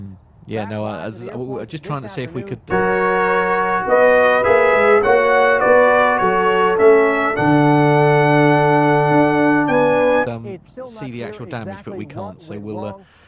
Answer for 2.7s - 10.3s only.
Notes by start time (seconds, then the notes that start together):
2.70 F#3 F#4 A#4 C#5
3.86 B3 B4 D#5
4.43 A#3 G#4 E5
4.73 G#3
5.01 A#3 F#4 C#5 F#5
5.59 B3 B4 D5
6.18 F#3 A4 C#5
6.77 A3 C#4 E5
7.35 D3 D4 F#5
9.11 D4
9.67 B3 B4 G#5